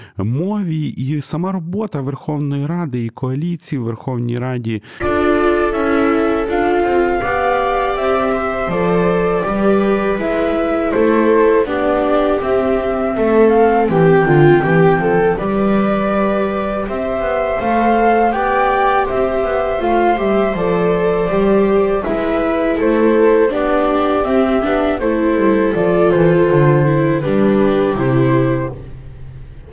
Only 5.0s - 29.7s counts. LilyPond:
<<
  \new Staff \with { instrumentName = "flute" } { \time 4/4 \tempo 4 = 81 d''4 e''4 f''2 | e''4 d''2 e''4 | c''4 d''4 e''4. f''8 | g''2 d''2 |
e''4 f''4 g''4 e''4 | f''8 e''8 d''2 e''4 | c''4 d''4 e''4 c''4 | d''8 c''4. b'4 c''4 | }
  \new Staff \with { instrumentName = "viola" } { \time 4/4 a'2. d''4~ | d''8 c''4. b'2 | a'4 g'2 a'4 | g'8 f'8 g'8 a'8 b'2 |
c''2 d''4 c''4~ | c''2. b'4 | a'4 g'2 a'4~ | a'2 g'2 | }
  \new Staff \with { instrumentName = "viola" } { \time 4/4 f'4 e'4 f'4 g'4~ | g'4 a'4 g'4 e'4~ | e'4 d'4 c'2~ | c'2 g'2~ |
g'4 a'4 g'2 | f'8 g'8 a'4 g'4 e'4~ | e'4 d'4 c'8 d'8 e'4 | f'4. e'8 d'4 e'4 | }
  \new Staff \with { instrumentName = "double bass" } { \time 4/4 d'4 cis'4 d'8 c'8 b4 | c'4 f4 g4 gis4 | a4 b4 c'4 a4 | e8 d8 e8 f8 g2 |
c'8 b8 a4 b4 c'8 b8 | a8 g8 f4 g4 gis4 | a4 b4 c'8 b8 a8 g8 | f8 e8 d4 g4 c4 | }
>>